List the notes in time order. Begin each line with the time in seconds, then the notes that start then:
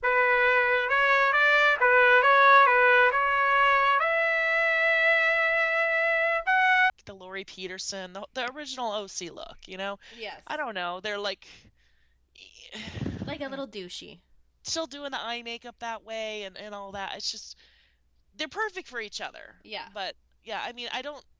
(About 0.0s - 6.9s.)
0.02 B4
0.89 C#5
1.32 D5
1.80 B4
2.22 C#5
2.66 B4
3.11 C#5
3.99 E5
6.46 F#5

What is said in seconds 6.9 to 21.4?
the Lauri Peterson, the, the original OC look, you know? yes. I don't know. They're like. like a little douchey. Still doing the eye makeup that way and, and all that. It's just. They're perfect for each other. Yeah. But yeah, I mean, I don't